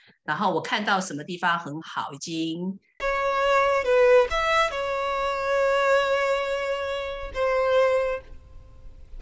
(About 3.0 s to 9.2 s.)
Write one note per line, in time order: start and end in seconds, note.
3.00 3.84 C#5
3.84 4.27 B4
4.30 4.70 E5
4.70 7.31 C#5
7.34 8.21 C5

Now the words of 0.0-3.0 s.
然后我看到什么地方很好，已经